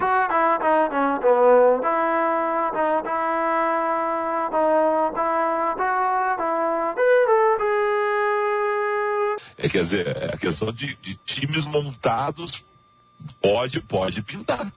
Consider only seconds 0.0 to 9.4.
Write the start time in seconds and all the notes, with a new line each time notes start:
0.00 F#4
0.30 E4
0.60 D#4
0.90 C#4
1.21 B3
1.82 E4
2.73 D#4
3.05 E4
4.52 D#4
5.16 E4
5.77 F#4
6.38 E4
6.96 B4
7.27 A4
7.59 G#4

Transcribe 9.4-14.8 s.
É, quer dizer, é a questão de, de times montados pode, pode pintar.